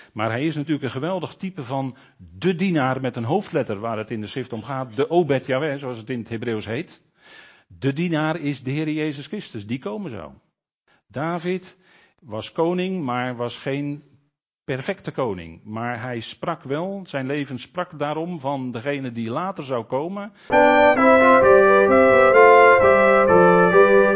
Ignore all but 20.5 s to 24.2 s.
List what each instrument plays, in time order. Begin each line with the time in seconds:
20.50 tuba B3, trombone D4, horn D5, trumpet G5
20.95 tuba C4, trombone E4, horn C5, trumpet E5
21.20 trombone F4
21.41 tuba G3, trombone G4, trumpet D5
21.66 horn B4
21.87 tuba C4, horn C5, trumpet E5
22.10 tuba B3
22.31 tuba A3, trombone F4, trumpet F5
22.80 tuba G3, trombone G4, trumpet E5
23.26 tuba F3, trombone A4, trumpet D5
23.71 tuba G3, trombone G4, horn B4